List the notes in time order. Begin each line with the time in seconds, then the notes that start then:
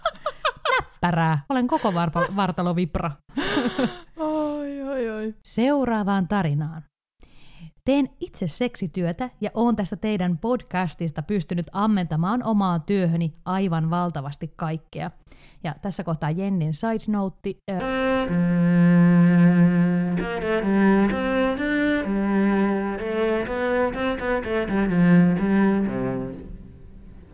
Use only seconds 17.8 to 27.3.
17.80 C4
18.28 F3
20.20 A#3
20.41 A3
20.62 G3
21.11 C4
21.57 D4
22.04 G3
22.98 A3
23.46 B3
23.94 C4
24.19 B3
24.44 A3
24.68 G3
24.89 F3
25.39 G3
25.86 C3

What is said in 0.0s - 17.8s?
Näppärää. Olen koko varpa- vartalovipra. oi, oi, oi. Seuraavaan tarinaan. Teen itse seksityötä ja oon tästä teidän podcastista pystynyt ammentamaan omaa työhöni aivan valtavasti kaikkea. Ja tässä kohtaa Jennin side note,